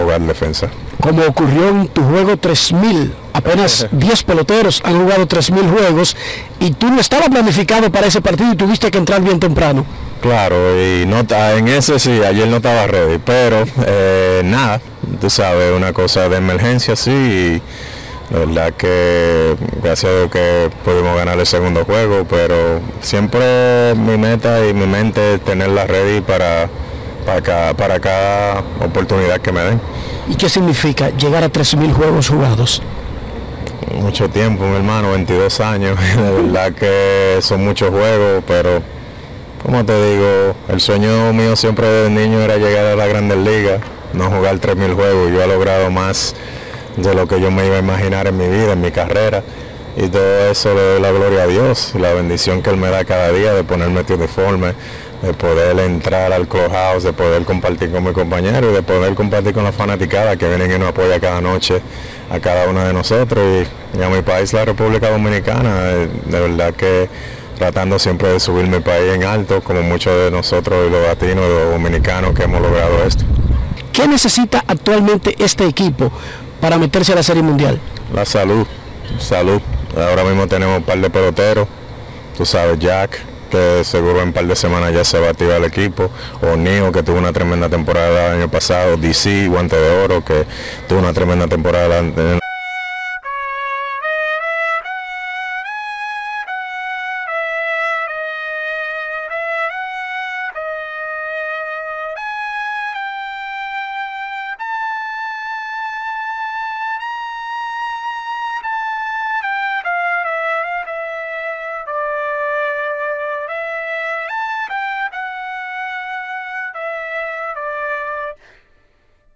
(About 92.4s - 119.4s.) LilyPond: \new Staff \with { instrumentName = "trumpet" } { \time 4/4 \tempo 4 = 74 fis''4 cis''4 dis''8 e''8 fis''4 | gis''4 fis''4 e''4 dis''4~ | dis''8 e''8 fis''4 dis''2 | gis''4 g''2 a''4~ |
a''2 ais''2 | a''4 g''8 f''8 e''8 f''16 e''4~ e''16 | d''2 e''4 a''8 g''8 | fis''2 e''4 d''4 | }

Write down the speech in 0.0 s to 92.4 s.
jugar defensa. Como ocurrió en tu juego 3000, apenas 10 peloteros han jugado 3000 juegos y tú no estabas planificado para ese partido y tuviste que entrar bien temprano. Claro, y no en ese sí, ayer no estaba ready, pero eh, nada, tú sabes, una cosa de emergencia sí. La verdad que gracias a Dios que pudimos ganar el segundo juego, pero siempre mi meta y mi mente es tenerla ready para, para, para cada oportunidad que me den. ¿Y qué significa llegar a 3.000 juegos jugados? Mucho tiempo, mi hermano, 22 años. De verdad que son muchos juegos, pero como te digo, el sueño mío siempre desde niño era llegar a la Grandes Ligas, no jugar 3.000 juegos. Yo he logrado más de lo que yo me iba a imaginar en mi vida, en mi carrera. Y todo eso le doy la gloria a Dios, la bendición que Él me da cada día de ponerme este uniforme, de poder entrar al clubhouse, de poder compartir con mi compañero y de poder compartir con la fanaticada que vienen y nos apoya cada noche a cada uno de nosotros. Y, a mi país, la República Dominicana, de, de verdad que tratando siempre de subir mi país en alto, como muchos de nosotros, los latinos, los dominicanos que hemos logrado esto. ¿Qué necesita actualmente este equipo para meterse a la Serie Mundial? La salud, salud. Ahora mismo tenemos un par de peloteros, tú sabes, Jack, que seguro en par de semanas ya se va a activar el equipo, o Nio, que tuvo una tremenda temporada el año pasado, DC, Guante de Oro, que tuvo una tremenda temporada el